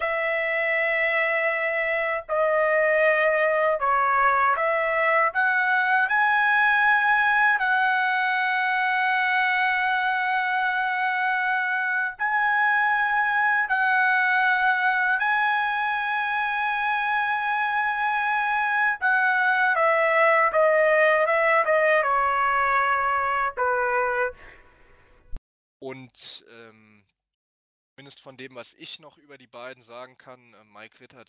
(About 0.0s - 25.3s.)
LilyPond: \new Staff \with { instrumentName = "trumpet" } { \time 4/4 \tempo 4 = 79 e''2. dis''4~ | dis''4 cis''4 e''4 fis''4 | gis''2 fis''2~ | fis''1 |
gis''2 fis''2 | gis''1~ | gis''4 fis''4 e''4 dis''4 | e''8 dis''8 cis''2 b'4 | }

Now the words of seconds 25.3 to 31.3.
Und ähm, zumindest von dem, was ich noch über die beiden sagen kann, äh, Mike Ritter hat